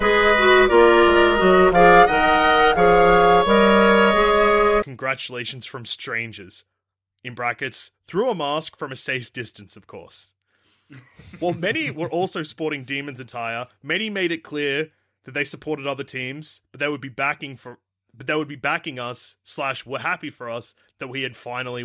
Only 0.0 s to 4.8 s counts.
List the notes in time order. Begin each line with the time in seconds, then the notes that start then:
0.00 G#3 G#4 B4 D#5
0.38 F#4
0.67 A#3 F4 A#4 D5
1.05 G#3
1.36 F#3 F#4 D#5
1.71 F3 G#4 D5 F5
2.06 D#3 A#4 D#5 F#5
2.74 F3 G#4 C#5 F5
3.45 G3 A#4 D#5
4.13 G#3 G#4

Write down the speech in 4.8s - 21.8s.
congratulations from strangers. In brackets, through a mask from a safe distance, of course. While many were also sporting Demons attire, many made it clear that they supported other teams, but they would be backing for but they would be backing us, slash were happy for us that we had finally